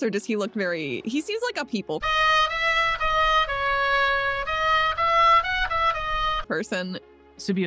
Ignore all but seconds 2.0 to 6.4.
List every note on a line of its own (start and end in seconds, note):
2.02 2.49 D#5
2.49 2.98 E5
2.99 3.47 D#5
3.47 4.45 C#5
4.45 4.95 D#5
4.96 5.43 E5
5.43 5.67 F#5
5.69 5.93 E5
5.93 6.43 D#5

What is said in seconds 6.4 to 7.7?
person. Subio